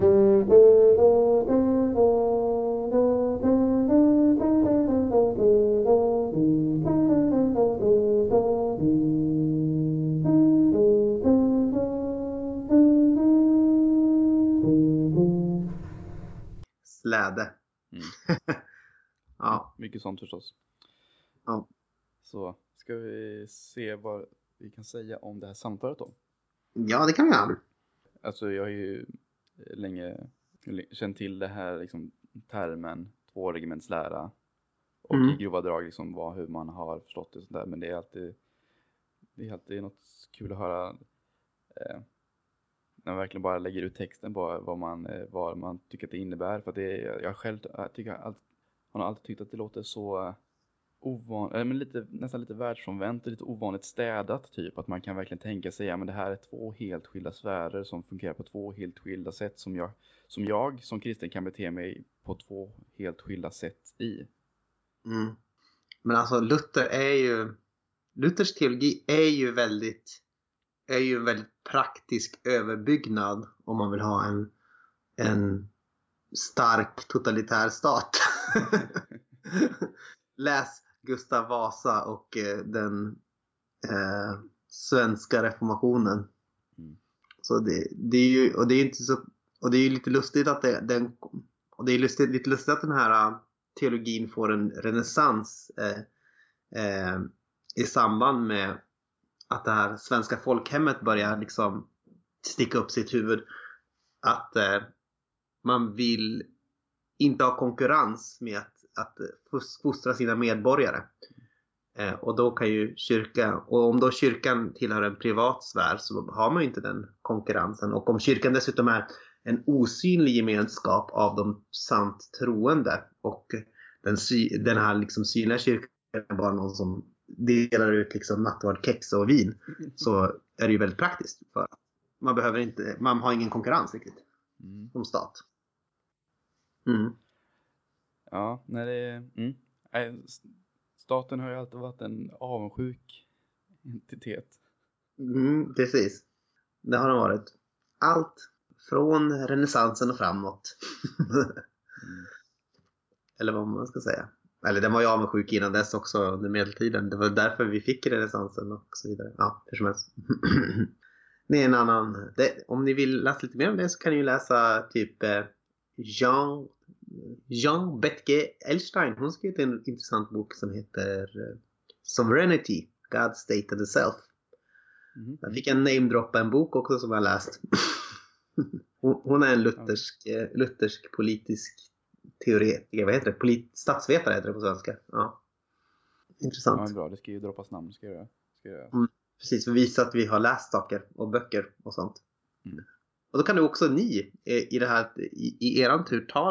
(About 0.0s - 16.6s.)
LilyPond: \new Staff \with { instrumentName = "tuba" } { \time 4/4 \tempo 4 = 123 g4 a4 ais4 c'4 | ais2 b4 c'4 | d'4 dis'8 d'8 c'8 ais8 gis4 | ais4 dis4 dis'8 d'8 c'8 ais8 |
gis4 ais4 dis2~ | dis4 dis'4 gis4 c'4 | cis'2 d'4 dis'4~ | dis'2 dis4 f4 | }